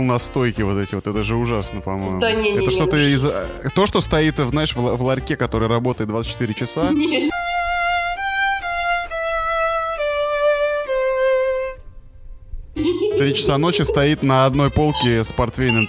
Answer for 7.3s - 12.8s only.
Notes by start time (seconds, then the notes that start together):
7.30 F5
8.16 G5
8.61 F5
9.10 E5
9.97 D5
10.86 C5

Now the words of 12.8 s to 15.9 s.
три часа ночи стоит на одной полке с портвейном